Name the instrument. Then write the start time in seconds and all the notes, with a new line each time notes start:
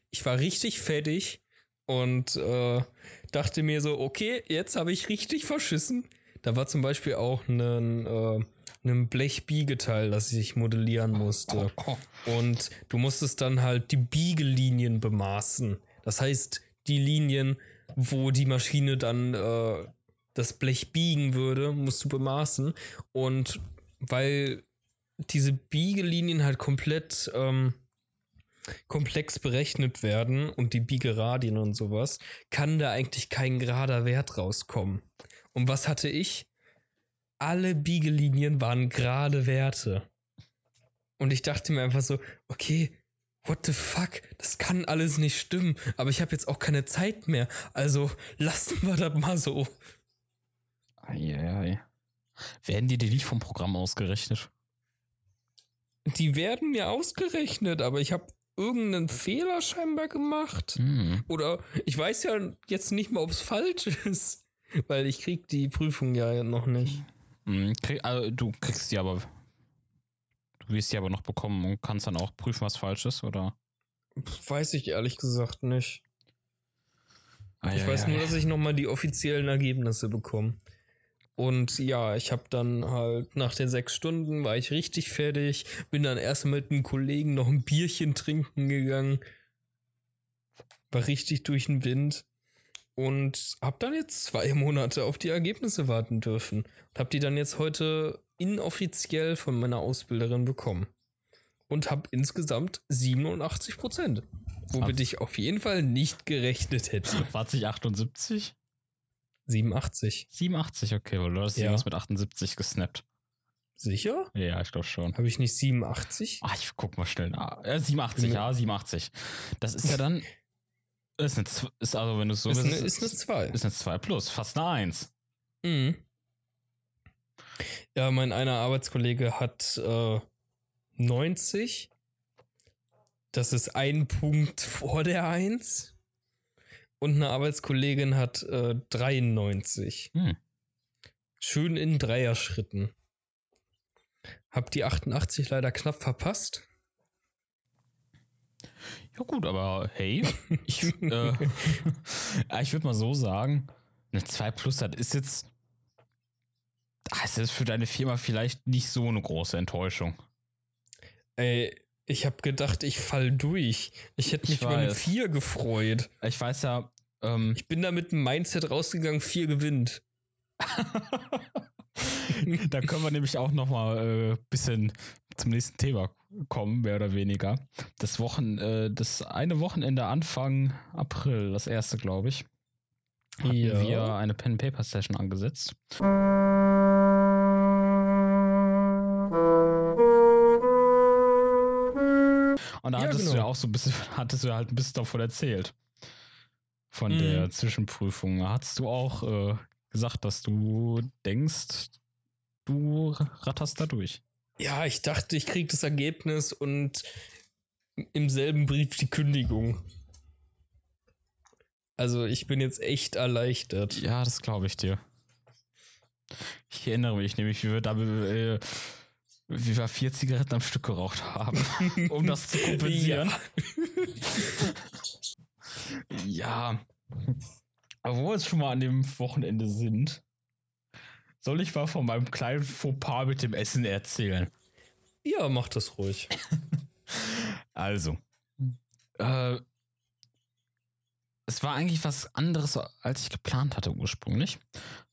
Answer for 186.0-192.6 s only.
bassoon
186.00 G3
189.30 E3
189.95 A#3
190.59 B3
191.94 C#4